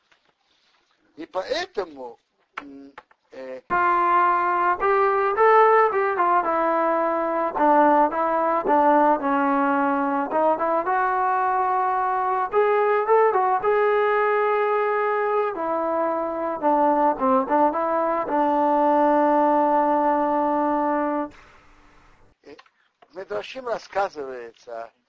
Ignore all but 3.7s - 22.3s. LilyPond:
\new Staff \with { instrumentName = "trombone" } { \time 4/4 \tempo 4 = 109 f'2 g'4 a'4 | g'8 f'8 e'2 d'4 | e'4 d'4 cis'2 | dis'8 e'8 fis'2. |
gis'4 a'8 fis'8 gis'2~ | gis'4. e'2 d'8~ | d'8 c'8 d'8 e'4 d'4.~ | d'1 | }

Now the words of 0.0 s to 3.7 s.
И поэтому э,